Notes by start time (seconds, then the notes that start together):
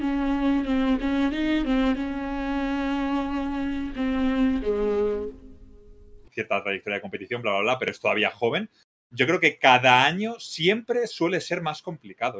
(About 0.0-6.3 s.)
0.00 C#4
0.65 C4
1.00 C#4
1.32 D#4
1.65 C4
1.95 C#4
3.95 C4
4.62 G#3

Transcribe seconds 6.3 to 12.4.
cierta trayectoria de competición, bla, bla, bla, pero es todavía joven. Yo creo que cada año siempre suele ser más complicado.